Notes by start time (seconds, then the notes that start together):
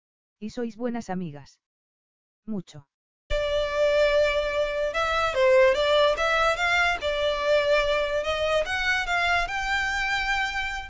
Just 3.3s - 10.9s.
3.30 D5
4.93 E5
5.34 C5
5.74 D5
6.17 E5
6.56 F5
7.01 D5
8.23 D#5
8.65 F#5
9.06 F5
9.47 G5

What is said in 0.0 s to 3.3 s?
¿Y sois buenas amigas? Mucho.